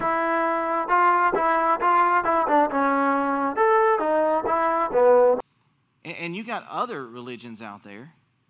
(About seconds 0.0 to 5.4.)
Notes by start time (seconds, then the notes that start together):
0.00 E4
0.88 F4
1.35 E4
1.81 F4
2.24 E4
2.47 D4
2.70 C#4
3.56 A4
3.99 D#4
4.46 E4
4.92 B3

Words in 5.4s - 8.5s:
And, and you got other religions out there